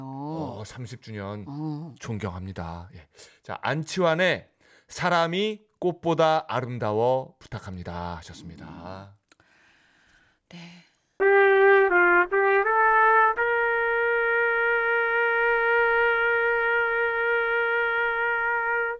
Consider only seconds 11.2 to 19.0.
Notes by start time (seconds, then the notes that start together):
11.20 G4
11.90 F4
12.31 G4
12.64 A4
13.37 A#4